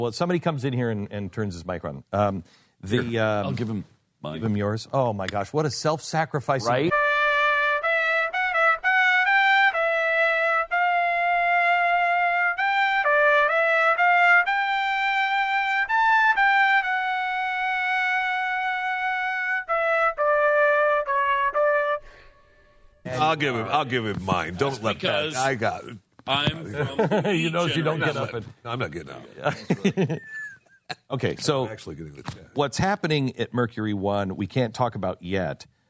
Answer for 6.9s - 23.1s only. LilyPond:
\new Staff \with { instrumentName = "trumpet" } { \time 4/4 \tempo 4 = 127 d''2 e''4 fis''8 e''8 | fis''4 g''4 e''2 | f''1 | g''4 d''4 e''4 f''4 |
g''2. a''4 | g''4 fis''2.~ | fis''2. e''4 | d''2 cis''4 d''4 | }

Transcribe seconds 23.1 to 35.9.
man. I'll give him. I'll give him mine. Don't let because that. I got it. I'm from you know you don't get up and. I'm not getting out. Okay, so I'm actually getting the check. what's happening at Mercury One, we can't talk about yet,